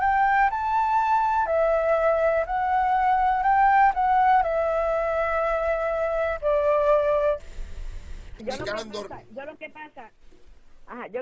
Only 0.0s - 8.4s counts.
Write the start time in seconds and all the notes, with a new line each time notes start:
0.00 G5
0.50 A5
1.46 E5
2.46 F#5
3.42 G5
3.94 F#5
4.42 E5
6.41 D5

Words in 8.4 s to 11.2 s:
yo lo, que indicando, pasa, yo lo que pasa, ajá, yo